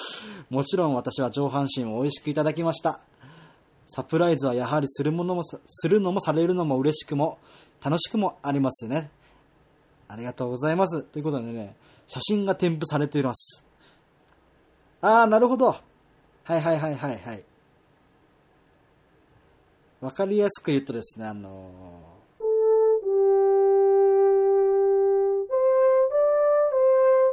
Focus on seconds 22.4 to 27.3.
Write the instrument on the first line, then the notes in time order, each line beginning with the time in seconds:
horn
22.40 A4
23.02 G4
25.49 C5
26.11 D5
26.71 C5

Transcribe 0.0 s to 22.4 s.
もちろん私は上半身を美味しくいただきました。サプライズはやはりするものも、するのもされるのも嬉しくも、楽しくもありますね。ありがとうございます。ということでね、写真が添付されています。あー、なるほど。はいはいはいはいはい。わかりやすく言うとですね、あのー